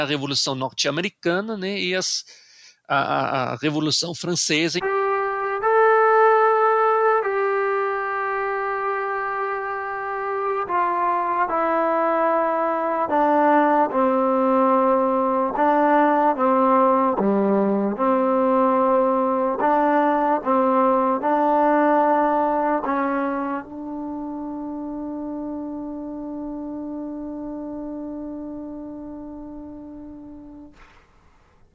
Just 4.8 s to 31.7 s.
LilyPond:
\new Staff \with { instrumentName = "trombone" } { \time 4/4 \tempo 4 = 74 g'4 a'2 g'4~ | g'2.~ g'16 f'8.~ | f'16 e'2 d'4 c'8.~ | c'4~ c'16 d'4 c'4 g8.~ |
g16 c'2 d'4 c'8.~ | c'16 d'2 cis'4 d'8.~ | d'1~ | d'1 | }